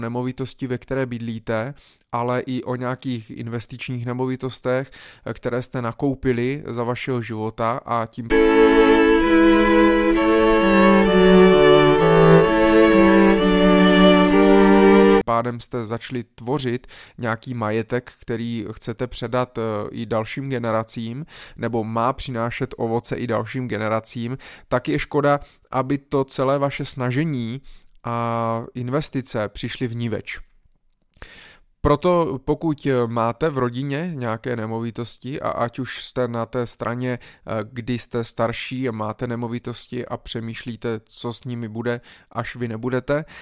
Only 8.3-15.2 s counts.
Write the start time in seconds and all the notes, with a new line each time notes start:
8.30 A3 C#4 E4 A4
9.21 G#3 E4 B4
10.15 A3 A4 C#5
10.62 G3
11.05 F#3 F#4 D5
11.52 D3
11.99 E3 G4 C#5
12.44 A3 E4
12.92 G3
13.36 F#3 D4 D5
14.30 G3 G4 A#4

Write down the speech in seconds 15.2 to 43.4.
pádem jste začali tvořit nějaký majetek, který chcete předat eh, i dalším generacím, nebo má přinášet ovoce i dalším generacím, tak je škoda, aby to celé vaše snažení a investice přišly v níveč. Proto pokud máte v rodině nějaké nemovitosti a ať už jste na té straně, eh, kdy jste starší a máte nemovitosti a přemýšlíte, co s nimi bude, až vy nebudete,